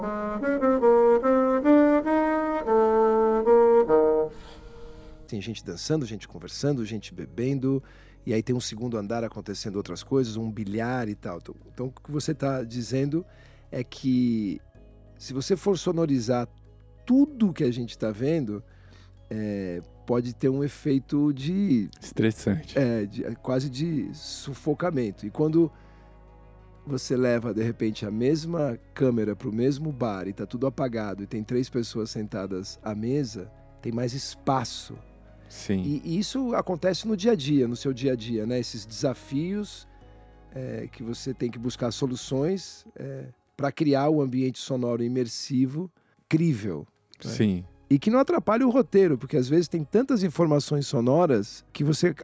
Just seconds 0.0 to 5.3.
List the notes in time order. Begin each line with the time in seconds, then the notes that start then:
0.00 G#3
0.40 C#4
0.60 C4
0.80 A#3
1.21 C4
1.62 D4
2.04 D#4
2.65 A3
3.44 A#3
3.87 D#3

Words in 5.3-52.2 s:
tem gente dançando, gente conversando, gente bebendo, e aí tem um segundo andar acontecendo outras coisas, um bilhar e tal. Então, então o que você está dizendo é que se você for sonorizar tudo que a gente está vendo é, pode ter um efeito de, Estressante. é, de- quase de sufocamento. E quando você leva de repente a mesma câmera para o mesmo bar e tá tudo apagado e tem três pessoas sentadas à mesa, tem mais espaço. Sim. E, e isso acontece no dia a dia, no seu dia a dia, né? Esses desafios é, que você tem que buscar soluções para criar o ambiente sonoro imersivo, crível. né? Sim. E que não atrapalhe o roteiro, porque às vezes tem tantas informações sonoras que você